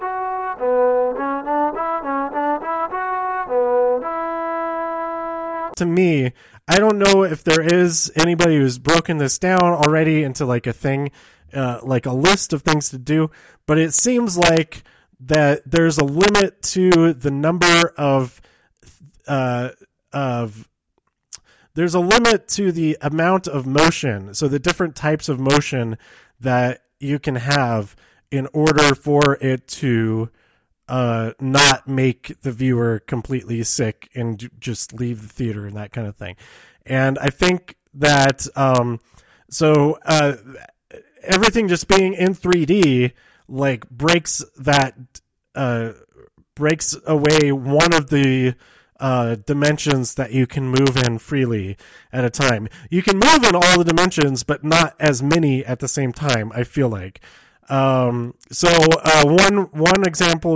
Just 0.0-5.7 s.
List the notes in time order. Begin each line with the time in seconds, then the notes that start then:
0.00 F#4
0.58 B3
1.16 C#4
1.44 D4
1.75 E4
2.02 C#4
2.31 D4
2.61 E4
2.90 F#4
3.47 B3
4.01 E4